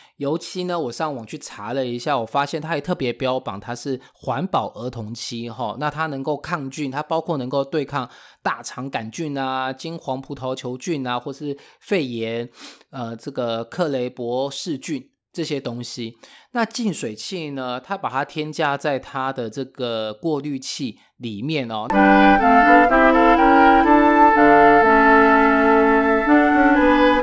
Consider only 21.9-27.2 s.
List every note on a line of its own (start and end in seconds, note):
21.90 22.38 G3
21.90 22.38 D4
21.90 22.38 B4
21.90 22.41 G5
22.38 22.65 A3
22.38 22.61 C4
22.38 22.87 A4
22.38 22.89 F5
22.61 22.88 B3
22.61 22.85 D4
22.88 23.36 C4
22.88 24.33 E4
22.88 23.12 G4
22.88 23.13 E5
23.12 23.37 A4
23.12 23.37 F5
23.36 23.84 C#4
23.36 23.84 A#4
23.36 23.85 G5
23.84 24.32 D4
23.84 26.74 A4
23.84 24.36 A5
24.33 24.81 D3
24.33 24.81 D4
24.33 24.83 F5
24.81 26.26 A3
24.81 26.24 C#4
24.81 26.27 E5
26.24 27.21 D4
26.24 26.50 D4
26.24 26.74 F#5
26.54 26.78 C#4
26.74 27.22 B3
26.74 27.22 B4
26.74 27.22 G#5